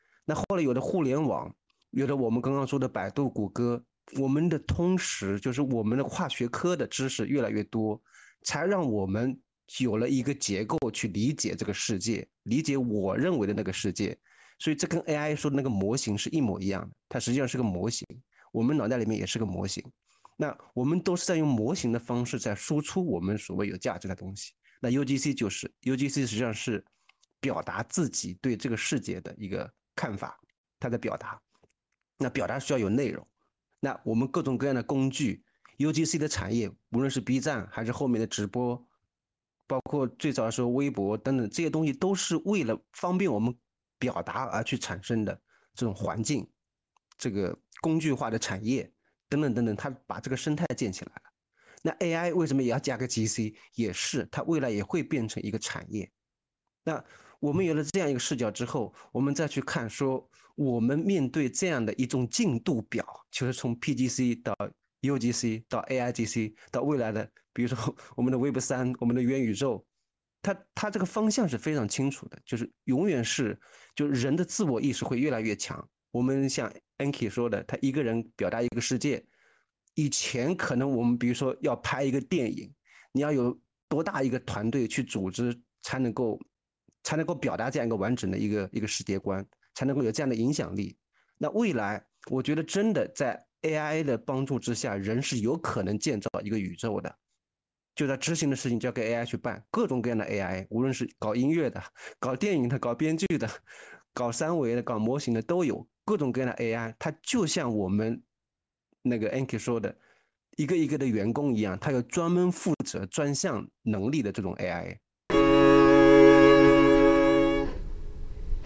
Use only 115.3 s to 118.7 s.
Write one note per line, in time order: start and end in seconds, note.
115.30 117.65 C#3
115.30 117.66 E4
115.30 117.64 G#4
115.30 117.65 C#5